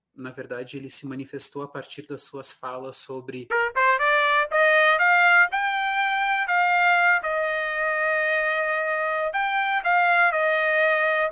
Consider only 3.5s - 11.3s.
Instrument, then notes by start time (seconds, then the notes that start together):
trumpet
3.50 A#4
3.75 C5
3.98 D5
4.51 D#5
4.99 F5
5.51 G5
6.47 F5
7.22 D#5
9.33 G5
9.83 F5
10.32 D#5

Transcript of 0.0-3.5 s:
Na verdade, ele se manifestou a partir das suas falas sobre